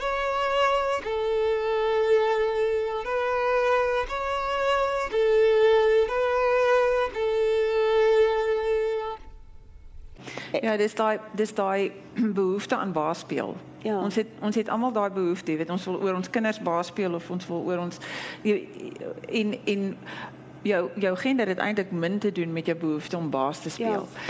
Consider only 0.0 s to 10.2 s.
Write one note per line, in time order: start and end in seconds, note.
0.00 1.02 C#5
1.04 3.04 A4
3.04 4.06 B4
4.08 5.10 C#5
5.11 6.08 A4
6.08 7.10 B4
7.13 9.17 A4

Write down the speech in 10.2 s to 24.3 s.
Ja, dis daai dis daai behoefte aan baas speel. Ja. Ons het ons het almal daai behoefte, weet ons wil oor ons kinders baas speel of ons wil oor ons en en jou jou gender het eintlik min te doen met jou behoefte om baas te speel.